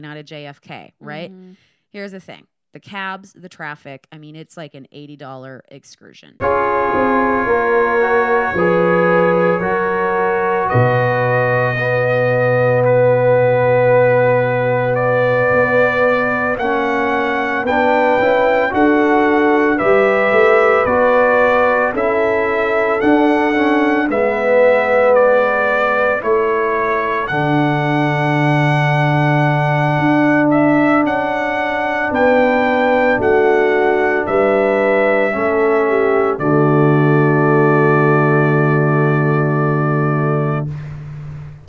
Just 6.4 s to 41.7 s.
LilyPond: <<
  \new Staff \with { instrumentName = "trumpet" } { \time 4/4 \tempo 4 = 56 cis''1 | dis''2 b'2 | d''4. fis''4 g''4 fis''8~ | fis''8 e''4 d''4 e''4 fis''8~ |
fis''8 e''4 d''4 cis''4 fis''8~ | fis''2~ fis''8 e''8 fis''4 | g''4 fis''4 e''2 | d''1 | }
  \new Staff \with { instrumentName = "horn" } { \time 4/4 gis'4 ais'4 b'4 ais'4 | b'4 fis'2.~ | fis'2~ fis'8 b'4 a'8~ | a'8 b'2 a'4.~ |
a'8 b'2 a'4.~ | a'1 | b'4 fis'4 b'4 a'8 g'8 | fis'1 | }
  \new Staff \with { instrumentName = "trombone" } { \time 4/4 f'4. fis'8 gis'4 fis'4~ | fis'4 b2.~ | b4. cis'4 d'8 e'8 fis'8~ | fis'8 g'4 fis'4 e'4 d'8 |
cis'8 b2 e'4 d'8~ | d'1~ | d'2. cis'4 | a1 | }
  \new Staff \with { instrumentName = "tuba" } { \time 4/4 cis'8 c'8 ais4 f4 fis4 | b,1~ | b,8 b4 ais4 b8 cis'8 d'8~ | d'8 g8 a8 b4 cis'4 d'8~ |
d'8 gis2 a4 d8~ | d2 d'4 cis'4 | b4 a4 g4 a4 | d1 | }
>>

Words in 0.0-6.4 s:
out of JFK, right? Here's the thing the cabs, the traffic, I mean, it's like an $80 excursion.